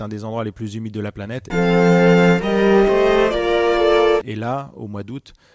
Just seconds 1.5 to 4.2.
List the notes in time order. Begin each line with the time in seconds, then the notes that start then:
1.50 F3 C4 A4 F5
2.40 G3 G4 A#4 D#5
2.88 A3 C5
3.30 A#3 F4 A#4 D5
3.77 A4